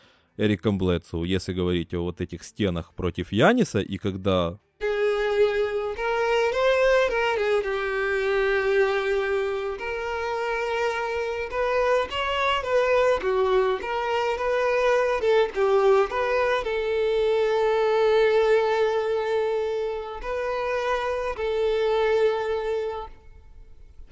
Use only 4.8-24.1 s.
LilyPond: \new Staff \with { instrumentName = "violin" } { \time 4/4 \tempo 4 = 105 gis'2 ais'4 c''4 | ais'8 gis'8 g'2.~ | g'8. ais'2. b'16~ | b'8. cis''4 b'4 fis'4 ais'16~ |
ais'8. b'4. a'8 g'4 b'16~ | b'8. a'2.~ a'16~ | a'2. b'4~ | b'4 a'2. | }